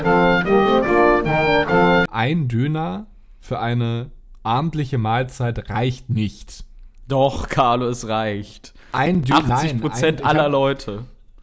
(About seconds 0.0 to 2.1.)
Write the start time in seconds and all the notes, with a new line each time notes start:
0.00 F3 C4 A4 F5
0.43 G3 A#3 G4 D#5
0.64 A3 C4
0.81 A#3 D4 F4 D5
1.24 D#3 D#4 A#4 G5
1.45 D4
1.66 F3 C4 A4 F5